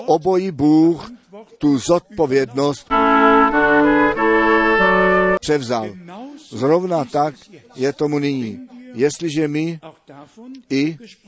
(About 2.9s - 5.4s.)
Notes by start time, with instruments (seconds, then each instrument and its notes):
2.90 bassoon A3, clarinet C#4, oboe E4, flute A4
3.50 bassoon D3, clarinet D4, oboe F#4
3.82 oboe G#4, flute B4
4.15 bassoon A3, clarinet E4, oboe A4, flute C#5
4.76 bassoon F#3, clarinet F#4, flute D5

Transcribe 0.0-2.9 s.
obojí Bůh tu zodpovědnost